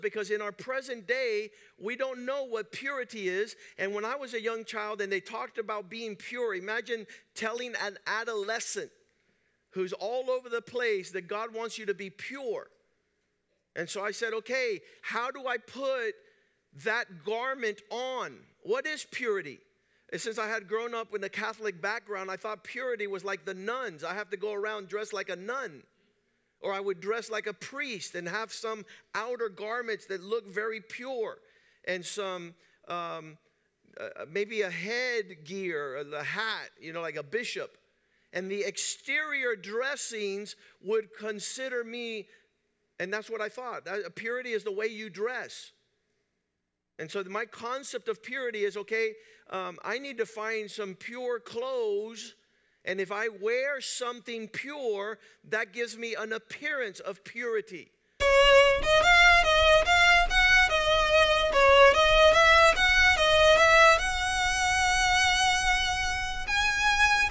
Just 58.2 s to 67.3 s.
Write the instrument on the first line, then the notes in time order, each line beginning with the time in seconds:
violin
58.20 C#5
58.83 D#5
59.03 F5
59.43 D#5
59.85 F5
60.30 F#5
60.69 D#5
61.52 C#5
61.94 D#5
62.33 E5
62.76 F#5
63.16 D#5
63.57 E5
63.98 F#5
66.47 G#5